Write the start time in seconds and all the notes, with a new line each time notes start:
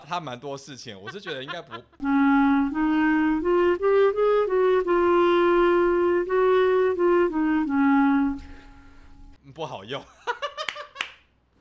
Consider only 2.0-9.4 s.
2.00 C#4
2.71 D#4
3.41 F4
3.79 G4
4.13 G#4
4.47 F#4
4.84 F4
6.26 F#4
6.95 F4
7.29 D#4
7.65 C#4